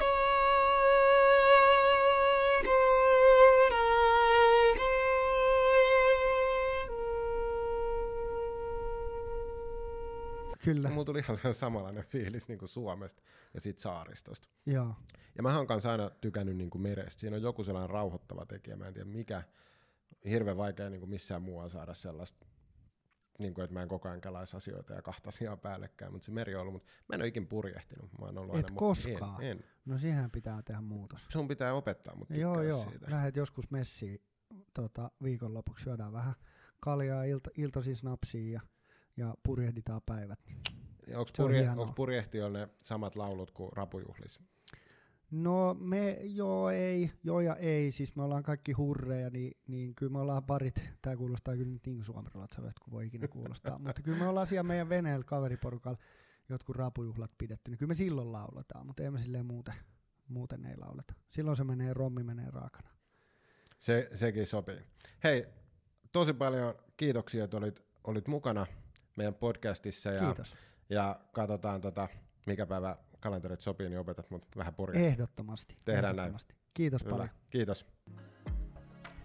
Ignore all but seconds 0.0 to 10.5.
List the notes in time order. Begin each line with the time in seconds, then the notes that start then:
0.00 C#5
2.65 C5
3.70 A#4
4.77 C5
6.88 A#4